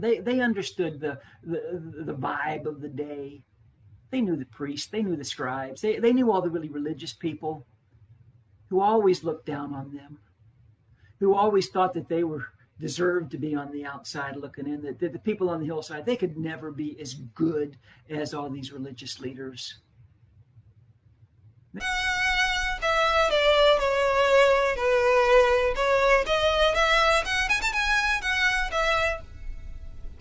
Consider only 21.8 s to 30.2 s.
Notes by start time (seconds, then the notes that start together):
21.80 F#5
22.81 E5
23.30 D5
23.79 C#5
24.76 B4
25.75 C#5
26.26 D#5
26.74 E5
27.25 F#5
27.48 G#5
27.61 A5
27.72 G#5
28.21 F#5
28.71 E5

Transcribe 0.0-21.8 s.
They, they understood the, the, the vibe of the day. They knew the priests, they knew the scribes, they, they knew all the really religious people who always looked down on them, who always thought that they were deserved to be on the outside looking in, that, that the people on the hillside, they could never be as good as all these religious leaders. And